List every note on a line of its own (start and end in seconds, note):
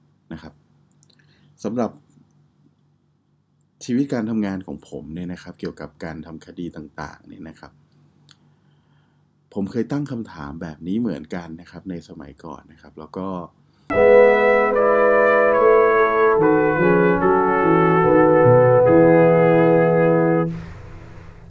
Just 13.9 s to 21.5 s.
13.90 15.58 G#3
13.90 14.76 B3
13.90 15.96 B4
13.90 14.72 E5
14.74 16.40 E4
14.74 15.53 D5
15.53 16.36 A3
15.53 16.35 C#5
15.96 16.78 A4
16.36 16.76 D#3
16.36 16.80 F#4
16.36 17.20 B4
16.76 17.17 F3
16.76 18.01 C#4
16.76 17.19 G#4
17.19 17.61 F#3
17.19 18.83 F#4
17.19 18.85 A4
17.61 18.02 E3
18.01 18.44 D#3
18.01 20.47 B3
18.44 18.85 B2
18.83 20.50 E3
18.83 20.47 E4
18.83 20.49 G#4